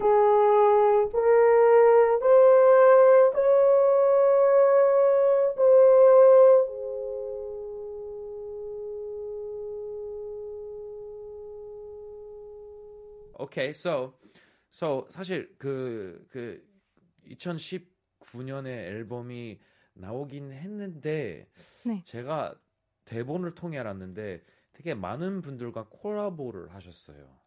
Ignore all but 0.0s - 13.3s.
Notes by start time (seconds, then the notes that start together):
0.00 G#4
1.13 A#4
2.21 C5
3.33 C#5
5.56 C5
6.67 G#4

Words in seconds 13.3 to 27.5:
Okay, so so 사실 그그 2019년에 앨범이 나오긴 했는데 네. 제가 대본을 통해 알았는데 되게 많은 분들과 콜라보를 하셨어요.